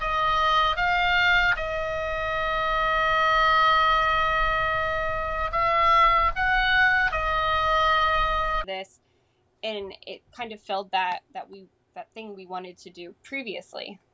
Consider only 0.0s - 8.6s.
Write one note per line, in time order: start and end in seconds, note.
0.00 0.76 D#5
0.76 1.55 F5
1.56 5.51 D#5
5.52 6.31 E5
6.35 7.11 F#5
7.11 8.64 D#5